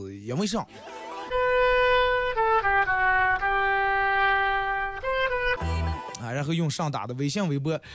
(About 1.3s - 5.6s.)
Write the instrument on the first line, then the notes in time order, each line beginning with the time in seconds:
oboe
1.30 B4
2.35 A4
2.62 G4
2.85 F#4
3.40 G4
5.03 C5
5.29 B4